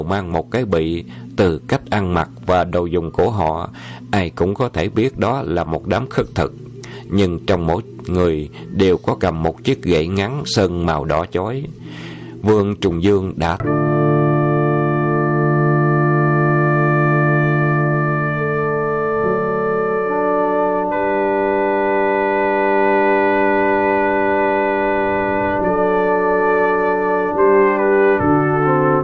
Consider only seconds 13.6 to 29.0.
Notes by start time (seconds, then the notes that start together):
13.60 D3 A3 F4 D5
18.37 A4
19.22 F#3
20.04 D4
20.90 G3 G4 B4
25.60 F#3 A4 D5
27.33 G3 G4 C5
27.77 B4
28.19 D3 F#4 A4
28.64 C4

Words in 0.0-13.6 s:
mang một cái bị, từ cách ăn mặc và đồ dùng của họ, ai cũng có thể biết đó là một đám khất thực. Nhưng trong mỗi người đều có cầm một chiếc gậy ngắn sơn màu đỏ chói. Vương Trùng Dương đã